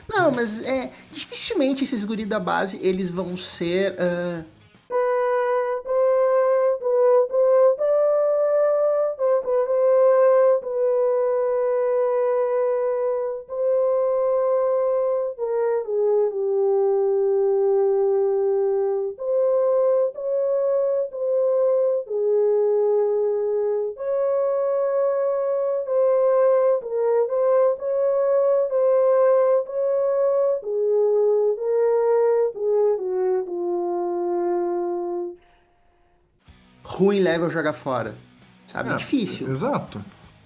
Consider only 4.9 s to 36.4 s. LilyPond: \new Staff \with { instrumentName = "horn" } { \time 4/4 \tempo 4 = 63 b'4 c''4 b'8 c''8 d''4~ | d''8 c''16 b'16 c''4 b'2~ | b'4 c''2 ais'8 gis'8 | g'2. c''4 |
cis''4 c''4 gis'2 | cis''2 c''4 ais'8 c''8 | cis''4 c''4 cis''4 gis'4 | ais'4 gis'8 fis'8 f'2 | }